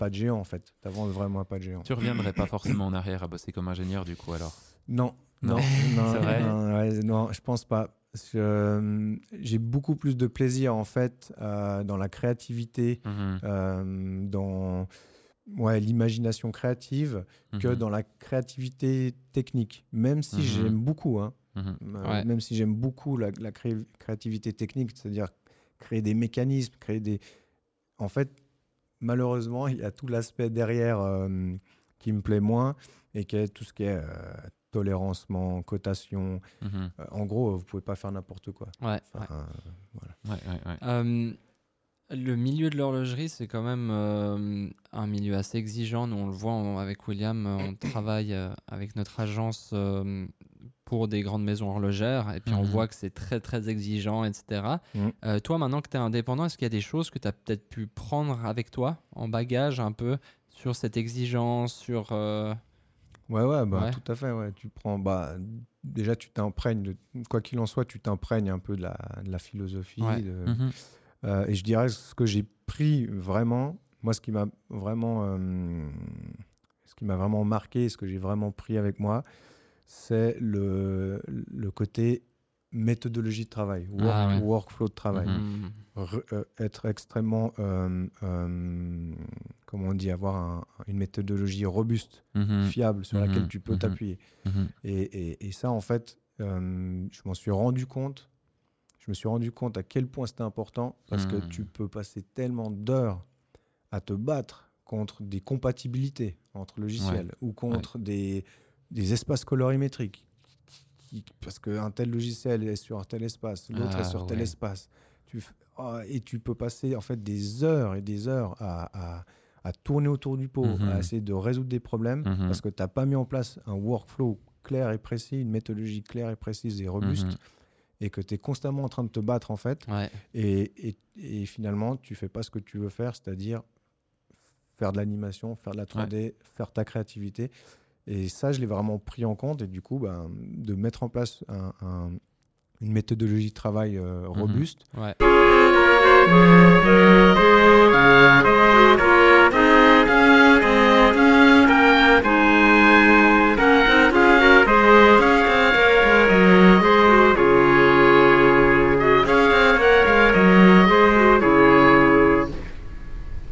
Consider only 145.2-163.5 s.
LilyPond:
<<
  \new Staff \with { instrumentName = "oboe" } { \time 4/4 \tempo 4 = 111 cis''2. dis''4~ | dis''4 f''4 dis''4 cis''4 | dis''4 f''4 dis''4 f''4 | g''4 gis''2~ gis''8 fis''8~ |
fis''8 f''4 dis''4 f''4.~ | f''8 dis''2 cis''4.~ | cis''4. dis''8 f''4 fis''8 f''8 | dis''2 cis''2 | }
  \new Staff \with { instrumentName = "trumpet" } { \time 4/4 gis'4 ais'8 c''8 cis''2 | c''4 cis''4 c''4 ais'4 | gis'1 | ais'4 c''2~ c''8 ais'8~ |
ais'8 gis'8 ais'8 c''4 cis''4.~ | cis''4. c''4 gis'4.~ | gis'2 cis''2~ | cis''4 c''4 gis'2 | }
  \new Staff \with { instrumentName = "clarinet" } { \time 4/4 f'4. fis'8 gis'4 ais'4 | gis'2~ gis'8 fis'8 f'4 | dis'4 cis'4 gis4 cis'4~ | cis'4 dis'2~ dis'8 cis'8 |
dis'8 f'8 fis'8 gis'2 ais'8~ | ais'4. gis'8 fis'8 f'4.~ | f'4. fis'8 gis'4 ais'4~ | ais'4 gis'8 fis'8 e'2 | }
  \new Staff \with { instrumentName = "cello" } { \time 4/4 cis'8 c'8 ais4 f4 fis4 | gis4 cis4 gis4 ais4 | c'4 cis'4 c'4 cis'4 | ais4 gis2~ gis8 ais8 |
c'8 cis'4 gis4 cis'8 c'8 ais8 | gis8 fis4 gis4 cis4.~ | cis2 cis'8 c'8 ais8 gis8 | fis4 gis4 cis2 | }
>>